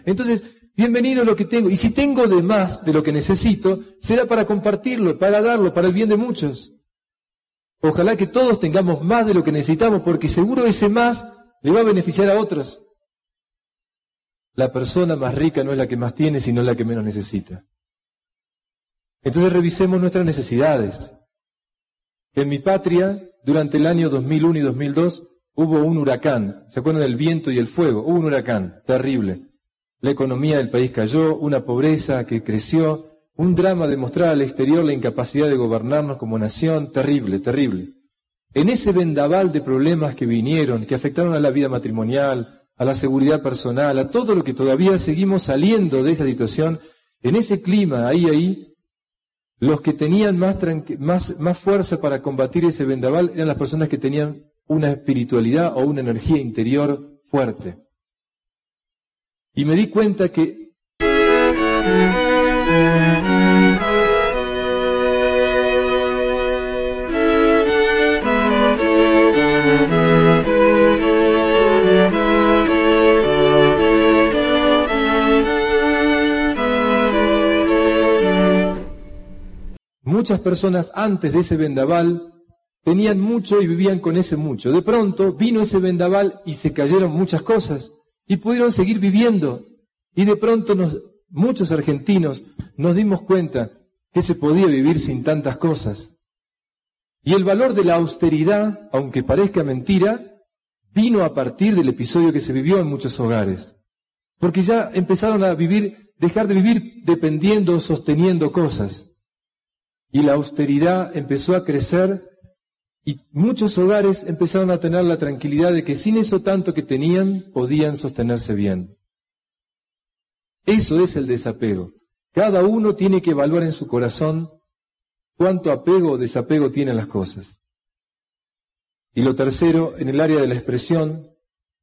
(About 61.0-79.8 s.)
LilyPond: <<
  \new Staff \with { instrumentName = "violin" } { \time 4/4 \tempo 4 = 108 e''4 fis''2 gis''4 | fis''4 e''4 dis''2~ | dis''2. e''4 | fis''4 e''8 d''8 cis''4 fis''4 |
e''4 b'4 cis''4. d''8 | e''4 cis''4 d''4 cis''4 | d''4 e''4 fis''2 | e''4 d''4 cis''4 d''4 | }
  \new Staff \with { instrumentName = "violin" } { \time 4/4 gis'4 cis''8 a'8 b'2 | ais'4 b'2.~ | b'2. a'4~ | a'4 b'4 a'2 |
gis'4 b'4 a'2 | b'4 a'2.~ | a'8 gis'8 a'2. | b'2 a'2 | }
  \new Staff \with { instrumentName = "viola" } { \time 4/4 e'2 dis'4 e'8 dis'8 | cis'4 gis'4 fis'2~ | fis'2. e'4 | d'4 b4 e'4 d'8 cis'8 |
b4 e'2 fis'4 | e'2 fis'4 e'4 | d'4 cis'4 d'2 | b4 e'2 d'4 | }
  \new Staff \with { instrumentName = "cello" } { \time 4/4 cis'8 b8 a8 fis8 b4 e4 | fis4 gis8 ais8 b2~ | b2. cis'4 | d'4 gis4 a4 d4 |
e4 gis4 a4 gis8 fis8 | gis4 a4 d4 a4 | b4 a4 d'2 | gis2 a4 fis4 | }
>>